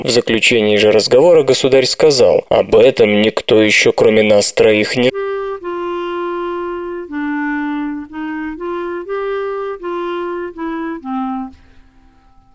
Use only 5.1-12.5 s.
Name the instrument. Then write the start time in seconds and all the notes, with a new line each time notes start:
clarinet
5.10 G4
5.61 F4
7.08 D4
8.09 D#4
8.56 F4
9.05 G4
9.79 F4
10.53 E4
11.00 C4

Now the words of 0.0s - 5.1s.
В заключении же разговора государь сказал «об этом этом никто еще кроме нас троих не